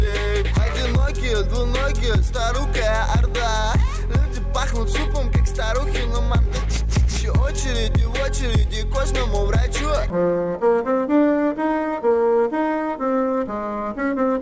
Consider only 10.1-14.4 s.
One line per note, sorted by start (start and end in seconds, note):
10.10 10.58 F3
10.60 10.84 A#3
10.84 11.07 C4
11.07 11.55 D4
11.56 12.02 D#4
12.02 12.49 A#3
12.50 12.98 D#4
12.98 13.46 C4
13.46 13.94 G#3
13.95 14.15 C#4
14.15 14.39 C4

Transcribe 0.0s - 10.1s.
лица Одинокие, двуногие, старукая орда Люди пахнут супом, как старухи на манго Очереди в очереди к кожному врачу.